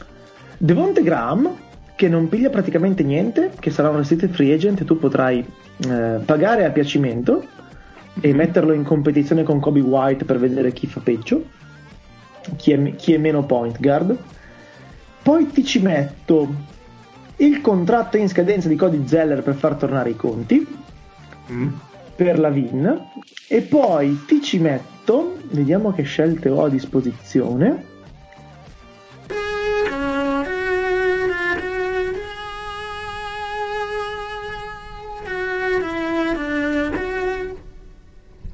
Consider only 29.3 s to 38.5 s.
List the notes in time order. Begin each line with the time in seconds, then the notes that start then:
29.30 G#4
29.89 C#4
30.45 F#4
31.29 F4
31.58 F#4
32.14 G#4
35.26 F#4
35.81 E4
36.35 D4
36.95 F#4